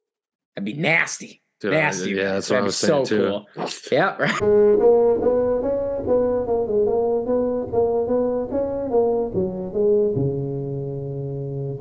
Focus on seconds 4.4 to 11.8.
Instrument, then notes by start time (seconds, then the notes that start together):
tuba
4.40 G#3
4.79 A#3
5.21 B3
5.61 C#4
6.07 B3
6.46 A#3
6.67 G#3
6.86 A#3
7.26 B3
7.72 A#3
8.07 B3
8.51 C#4
8.90 A#3
9.34 F#3
9.73 G#3
10.15 C#3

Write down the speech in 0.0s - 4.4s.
that'd be nasty. Dude, nasty. yeah, that's what That'd I was saying too. Cool. Yeah,